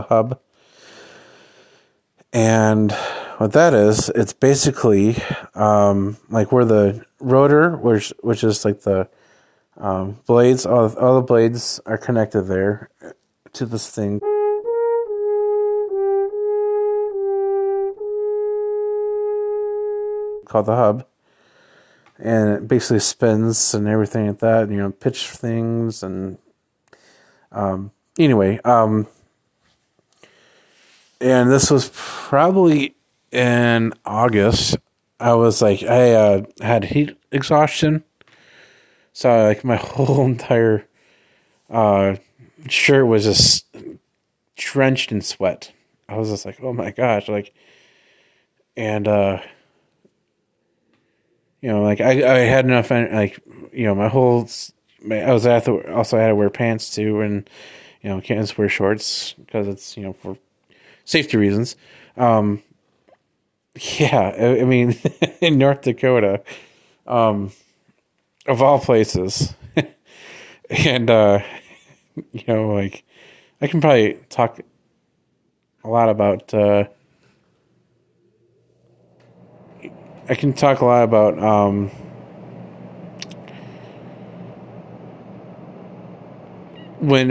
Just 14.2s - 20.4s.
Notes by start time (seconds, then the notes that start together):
14.21 G#4
14.64 A#4
15.06 G#4
15.88 G4
16.28 G#4
17.10 G4
17.96 G#4